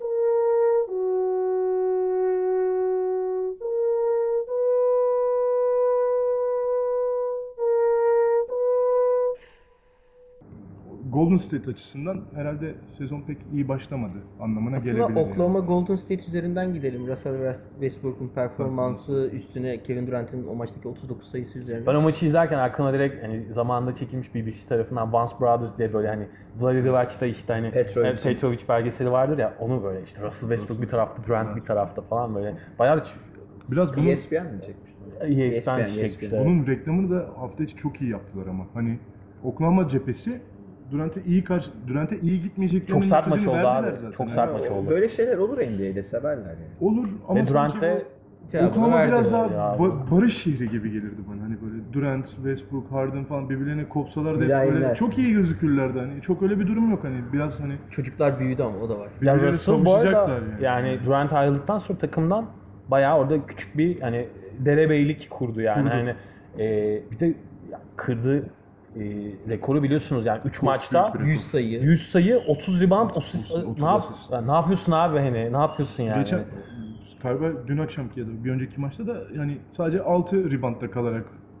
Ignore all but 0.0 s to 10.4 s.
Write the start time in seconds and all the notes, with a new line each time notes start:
0.00 A#4
0.88 F#4
3.60 A#4
4.47 B4
7.57 A#4
8.48 B4